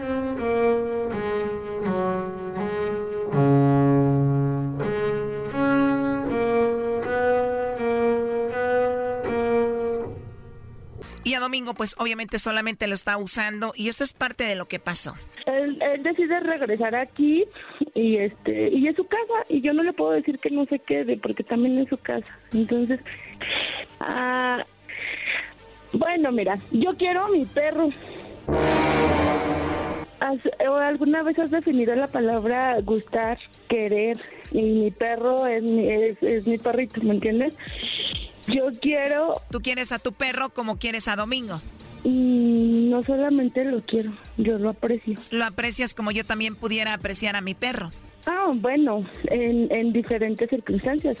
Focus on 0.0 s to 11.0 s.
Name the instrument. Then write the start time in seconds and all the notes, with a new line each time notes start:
double bass
0.00 C4
0.38 A#3
1.12 G#3
1.86 F#3
2.59 G#3
3.33 C#3
4.83 G#3
5.51 C#4
6.30 A#3
7.04 B3
7.77 A#3
8.51 B3
9.27 A#3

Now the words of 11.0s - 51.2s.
y a Domingo pues obviamente solamente lo está usando y esto es parte de lo que pasó. Él, decide regresar aquí y este y es su casa y yo no le puedo decir que no se quede porque también es su casa. Entonces, ah, bueno, mira, yo quiero a mi perro. ¿Has- o ¿Alguna vez has definido la palabra gustar, querer? Y mi perro es mi, es, es mi perrito, ¿me entiendes? Yo quiero... Tú quieres a tu perro como quieres a Domingo. Y no solamente lo quiero, yo lo aprecio. Lo aprecias como yo también pudiera apreciar a mi perro. Ah, bueno, en, en diferentes circunstancias.